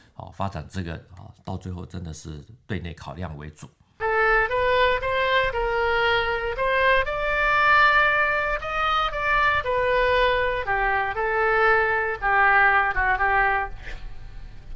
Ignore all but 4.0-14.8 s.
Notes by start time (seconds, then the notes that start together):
4.00 A4
4.49 B4
5.01 C5
5.53 A#4
6.57 C5
7.05 D5
8.61 D#5
9.12 D5
9.64 B4
10.65 G4
11.15 A4
12.21 G4
12.94 F#4
13.18 G4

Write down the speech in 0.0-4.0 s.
啊，发展这个啊，到最后真的是对内考量为主。